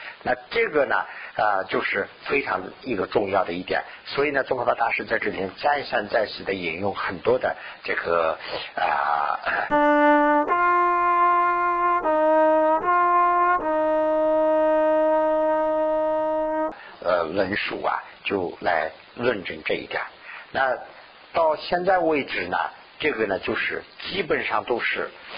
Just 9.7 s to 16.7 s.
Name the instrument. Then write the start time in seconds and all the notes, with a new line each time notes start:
trombone
9.70 D4
10.49 F4
12.03 D#4
12.81 F4
13.60 D#4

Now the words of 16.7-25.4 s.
呃论述啊，就来论证这一点。那到现在为止呢，这个呢，就是基本上都是